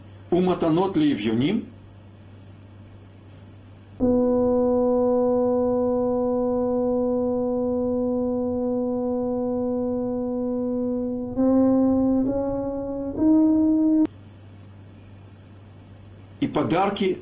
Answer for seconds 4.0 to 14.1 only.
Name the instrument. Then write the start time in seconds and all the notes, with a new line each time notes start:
tuba
4.00 B3
11.35 C4
12.25 C#4
13.17 D#4